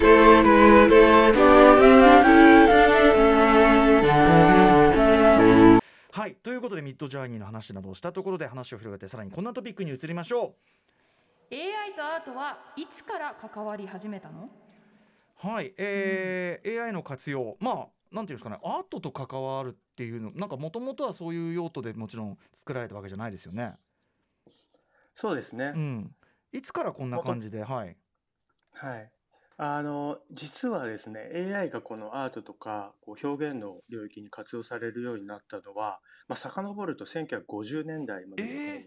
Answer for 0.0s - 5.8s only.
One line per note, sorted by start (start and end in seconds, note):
0.00 0.44 A3
0.00 1.33 E4
0.00 0.44 A4
0.00 0.43 C5
0.43 0.89 G#3
0.43 0.88 B4
0.88 1.34 A3
0.88 1.33 A4
0.88 1.34 C5
1.34 1.77 B3
1.34 1.79 D4
1.34 2.25 G4
1.34 1.80 D5
1.77 2.22 C4
1.77 2.04 C4
1.77 2.01 E5
2.01 2.24 D4
2.01 2.22 F5
2.22 2.66 C#4
2.22 2.68 E4
2.22 5.36 A4
2.22 2.67 G5
2.67 3.14 D4
2.67 3.15 D4
2.67 2.89 F5
2.92 4.04 E5
3.14 4.02 A3
3.14 4.02 C#4
4.02 4.25 D3
4.02 4.92 D4
4.02 4.94 F#5
4.27 4.48 E3
4.48 4.68 F#3
4.68 4.90 D3
4.92 5.36 A3
4.92 5.79 C#4
4.92 5.38 E5
5.36 5.79 A2
5.36 5.79 E4
5.36 5.79 A4